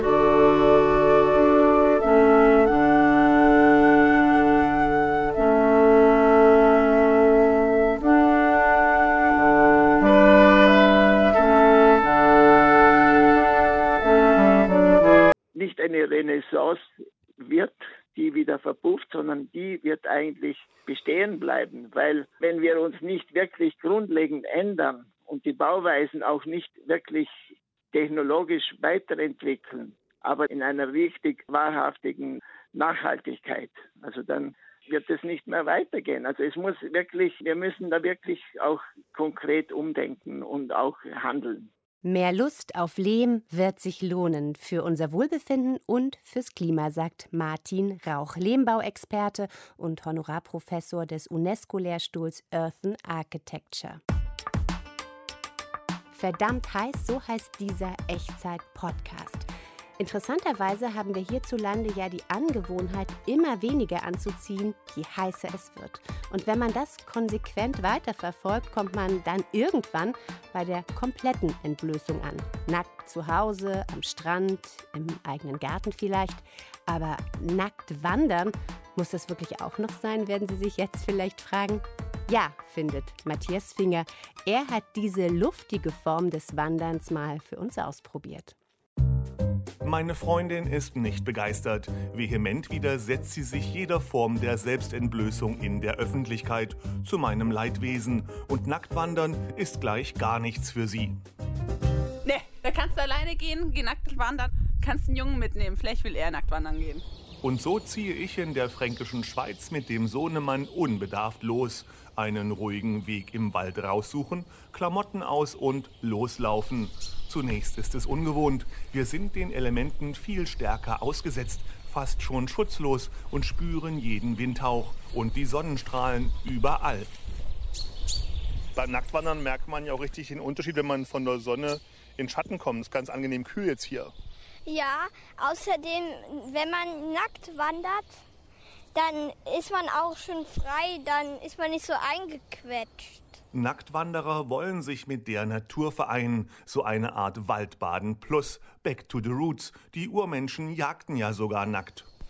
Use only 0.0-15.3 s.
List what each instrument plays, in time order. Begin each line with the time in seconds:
0.00 bassoon D3, clarinet F#4, oboe A4, flute D5
1.33 bassoon D4
2.00 bassoon A3, clarinet C#4, flute E5
2.66 bassoon D3, clarinet D4, flute F#5
5.33 bassoon A3, clarinet C#4, flute E5
8.00 bassoon D4, clarinet D4, flute F#5
9.36 bassoon D3
10.00 bassoon G3, oboe B4, flute D5
10.66 flute E5
11.33 bassoon A3, clarinet C#4, oboe A4
12.01 bassoon D3, clarinet D4, flute F#5
13.33 bassoon D4
14.00 bassoon A3, clarinet C#4, flute E5
14.36 bassoon G3
14.67 bassoon F#3, clarinet D4, flute D5
14.99 bassoon E3, clarinet E4, oboe G#4